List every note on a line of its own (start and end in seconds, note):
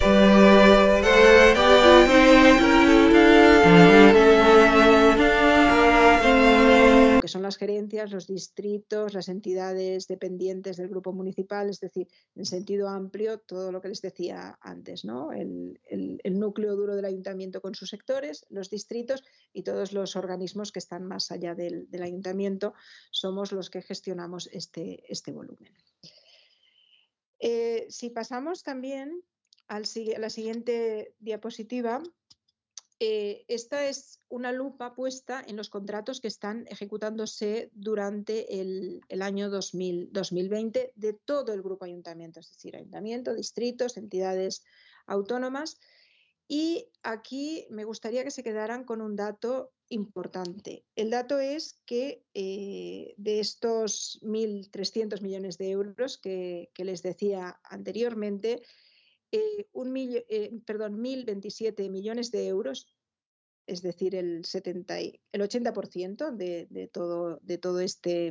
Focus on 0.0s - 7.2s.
0.00 1.04 G3
0.00 1.02 G4
0.00 1.04 B4
0.00 1.02 D5
1.02 1.55 A3
1.02 1.54 A4
1.02 1.55 C5
1.02 1.54 F#5
1.54 2.06 B3
1.54 1.82 G4
1.54 2.06 D5
1.54 3.09 G5
1.83 2.07 F4
2.06 2.57 C4
2.06 2.57 D#4
2.06 2.60 C5
2.57 3.11 C#4
2.57 3.61 E4
2.57 2.86 A#4
2.86 5.68 A4
3.11 3.63 D4
3.11 4.14 F5
3.62 3.88 F3
3.62 4.13 D4
3.88 4.13 G3
4.13 5.17 A3
4.13 5.16 C#4
4.13 5.17 E5
5.16 6.20 D4
5.16 5.69 D4
5.16 7.20 F5
5.68 6.18 A#3
5.68 6.20 A#4
6.18 7.20 A3
6.18 7.20 C4
6.18 7.20 C5